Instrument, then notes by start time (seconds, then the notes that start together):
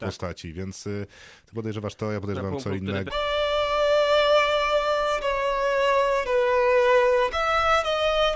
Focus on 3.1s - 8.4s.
violin
3.10 D5
5.21 C#5
6.26 B4
7.32 E5
7.84 D#5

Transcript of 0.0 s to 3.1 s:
postaci, więc y, ty podejrzewasz to, ja podejrzewam punktu, co który innego.